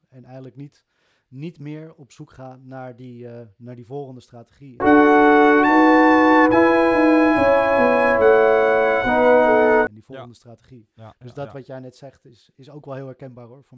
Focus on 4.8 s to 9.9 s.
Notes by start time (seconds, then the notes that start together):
4.80 D4 F#4 A4 F#5
5.63 D#4 B4 A5
6.50 E4 G#5
6.92 D#4
7.35 C#4 C#5
7.78 B3
8.18 A3 F#5
9.03 B3 D#4 B4
9.45 A4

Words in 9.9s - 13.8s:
En die volgende strategie. Ja, Dus dat wat jij net zegt is, is ook wel heel herkenbaar hoor voor